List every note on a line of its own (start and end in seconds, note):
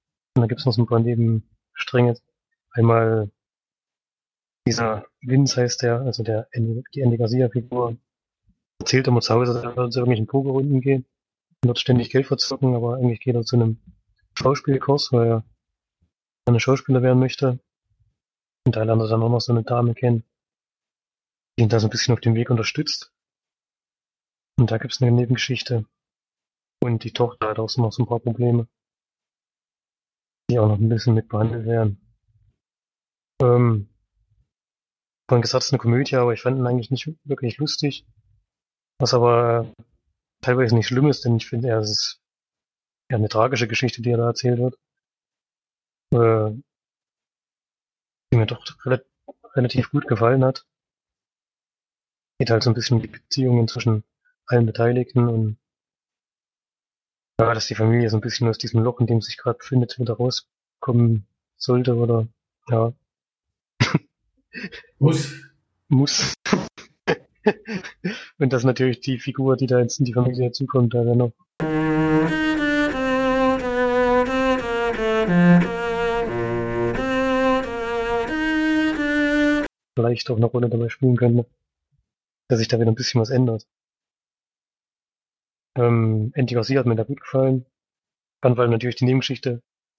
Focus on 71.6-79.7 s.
71.60 72.27 D#3
72.28 72.57 D#4
72.57 72.91 D4
72.92 73.59 C4
73.60 74.27 B3
74.27 74.59 C4
74.59 74.93 A#3
74.96 75.27 A3
75.27 75.61 F3
75.64 76.27 A#3
76.27 76.94 A#2
76.97 77.64 C4
77.64 78.28 A#3
78.28 78.95 D#4
78.96 79.63 D4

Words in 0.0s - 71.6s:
Und dann gibt's noch so ein paar Nebenstränge. Einmal dieser Vince heißt der, also der die Andy Garcia-Figur, erzählt immer zu Hause, dass er zu irgendwelchen Pokerrunden geht und dort ständig Geld verzocken, aber eigentlich geht er zu einem Schauspielkurs, weil er eine Schauspieler werden möchte. Und da lernt er dann auch noch so eine Dame kennen, die ihn da so ein bisschen auf dem Weg unterstützt. Und da gibt's eine Nebengeschichte. Und die Tochter hat auch noch so ein paar Probleme, die auch noch ein bisschen mit behandelt werden. Ähm, man gesagt, es ist eine Komödie, aber ich fand ihn eigentlich nicht wirklich lustig. Was aber teilweise nicht schlimm ist, denn ich finde, es ist ja eine tragische Geschichte, die er da erzählt wird. Äh, die mir doch re relativ gut gefallen hat. Geht halt so ein bisschen um die Beziehungen zwischen allen Beteiligten und ja, dass die Familie so ein bisschen aus diesem Loch, in dem sie sich gerade befindet, wieder rauskommen sollte oder ja. Muss. Muss. und dass natürlich die Figur, die da jetzt in die Familie dazukommt, da dann noch